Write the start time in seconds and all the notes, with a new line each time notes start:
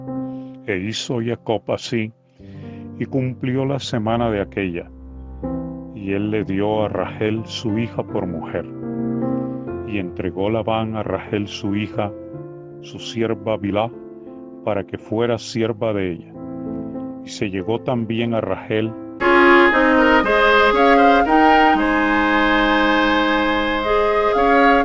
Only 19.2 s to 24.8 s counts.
19.20 C#4 F4 G#4 C#5
19.71 C4 D#4 D#5
19.97 A#4
20.23 G#3 G#4 C5
20.72 C#4 C#5 F5
20.97 C5
21.25 D#4 A#4 G5
21.74 G#3 C5 G#5
23.82 G#4 D#5
24.33 C#4 C#5 F5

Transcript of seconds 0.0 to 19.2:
E hizo Jacob así, y cumplió la semana de aquella y él le dio a Rachel su hija por mujer. Y entregó Labán a Rachel su hija, su sierva Bilá, para que fuera sierva de ella. Y se llegó también a Rachel